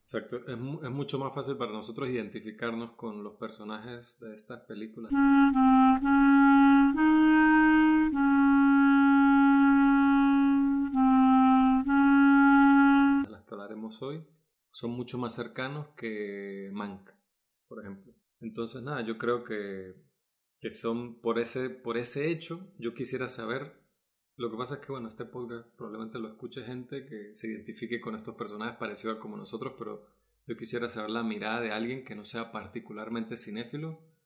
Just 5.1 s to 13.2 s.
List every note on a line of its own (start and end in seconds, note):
5.10 5.51 C#4
5.51 5.98 C4
6.01 6.93 C#4
6.93 8.10 D#4
8.11 10.91 C#4
10.91 11.84 C4
11.84 13.24 C#4